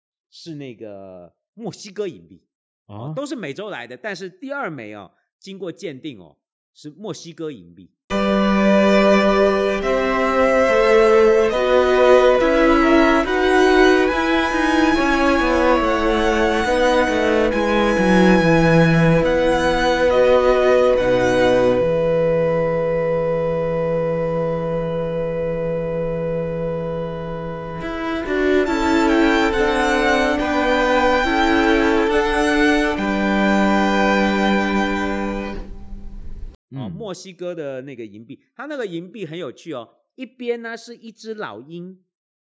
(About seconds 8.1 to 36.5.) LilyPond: <<
  \new Staff \with { instrumentName = "violin" } { \time 4/4 \tempo 4 = 70 d''2 e''2 | dis''4 e''4 fis''4 gis''4~ | gis''4 fis''2 gis''4~ | gis''4 fis''4 dis''4 fis''4 |
e''1~ | e''1 | a''8 g''8 fis''4 g''2 | fis''4 g''2. | }
  \new Staff \with { instrumentName = "violin" } { \time 4/4 b'2 c''2 | b'4. ais'8 b'2 | cis''2 b'2~ | b'1~ |
b'1~ | b'1 | a'2 b'4 a'4~ | a'4 b'2. | }
  \new Staff \with { instrumentName = "viola" } { \time 4/4 g'2. a'4 | fis'4 e'4 fis'4 e'4~ | e'2 dis'4 e'4~ | e'2 fis'4 dis'4 |
gis'1~ | gis'2.~ gis'8 fis'8 | e'4 d'2 e'4 | d'1 | }
  \new Staff \with { instrumentName = "cello" } { \time 4/4 g2 c'4 a4 | b4 cis'4 dis'4 e'8 dis'8 | cis'8 b8 a4 b8 a8 gis8 fis8 | e4 b2 b,4 |
e1~ | e2. e'8 d'8 | cis'4 c'4 b4 cis'4 | d'4 g2. | }
>>